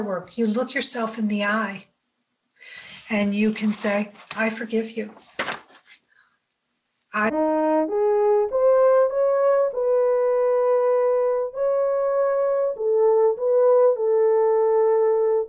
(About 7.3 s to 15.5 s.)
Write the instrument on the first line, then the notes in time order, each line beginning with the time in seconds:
horn
7.30 D#4
7.88 G#4
8.51 C5
9.10 C#5
9.73 B4
11.53 C#5
12.76 A4
13.37 B4
13.96 A4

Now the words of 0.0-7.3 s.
work? You look yourself in the eye and you can say, I forgive you. I